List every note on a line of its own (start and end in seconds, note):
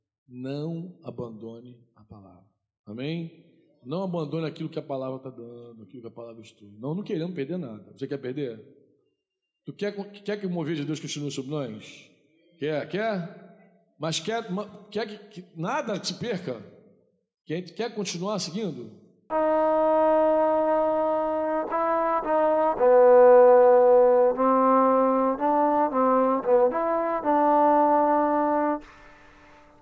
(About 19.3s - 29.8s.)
19.30 21.67 D#4
21.70 22.23 E4
22.24 22.76 D#4
22.78 24.35 B3
24.35 25.38 C4
25.38 25.90 D4
25.90 26.43 C4
26.44 26.70 B3
26.70 27.23 E4
27.23 28.80 D4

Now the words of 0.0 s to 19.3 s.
não abandone a palavra. Amém? Não abandone aquilo que a palavra está dando, aquilo que a palavra instrui. Não, não queremos perder nada. Você quer perder? Tu quer, quer que o mover de Deus continue sobre nós? Quer? Quer? Mas quer, quer que, que nada te perca? Quer, quer continuar seguindo?